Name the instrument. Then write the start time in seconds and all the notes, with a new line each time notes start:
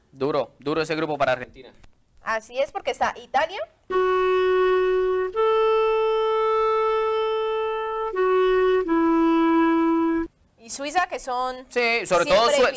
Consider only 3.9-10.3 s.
clarinet
3.90 F#4
5.33 A4
8.13 F#4
8.84 E4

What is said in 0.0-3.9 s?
Duro, duro ese grupo para Argentina. Así es, porque está Italia